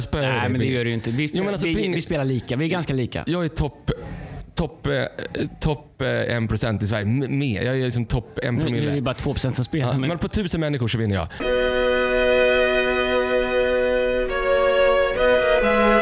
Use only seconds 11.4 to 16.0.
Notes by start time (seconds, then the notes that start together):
11.40 B3 F#4 B4 D#5
14.27 A#3 C#5
15.15 B3 B4 D#5
15.39 A#3
15.60 G#3 G#4 E5